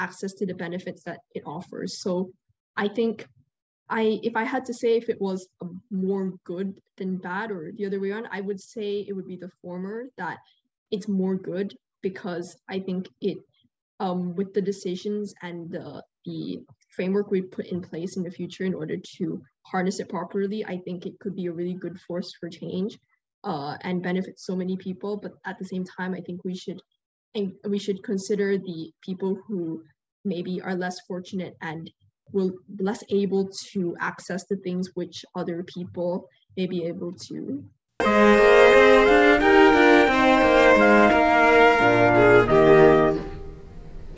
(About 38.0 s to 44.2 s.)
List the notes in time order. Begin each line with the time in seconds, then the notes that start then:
38.00 G#3 G#4 C5 D#5
38.38 A#3
38.73 C4
39.05 D4 F5
39.40 D#4 G4 A#4 G5
39.73 D4 F4
40.07 C4 D#4 C5
40.41 A#3
40.75 G#3 F5
41.10 A#3 A#4
41.78 A#2 D4
42.15 G#4
42.46 D#3 A#3 G4 D#5